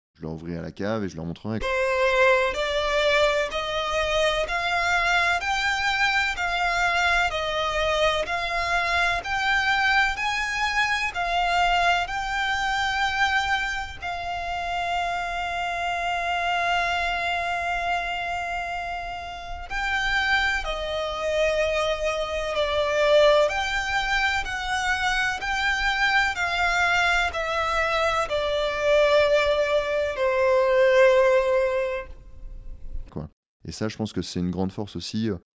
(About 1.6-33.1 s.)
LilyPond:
\new Staff \with { instrumentName = "violin" } { \time 4/4 \tempo 4 = 63 c''4 d''4 dis''4 f''4 | g''4 f''4 dis''4 f''4 | g''4 gis''4 f''4 g''4~ | g''4 f''2.~ |
f''2. g''4 | dis''2 d''4 g''4 | fis''4 g''4 f''4 e''4 | d''2 c''2 | }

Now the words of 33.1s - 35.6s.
quoi. Et ça, je pense que c'est une grande force aussi euh,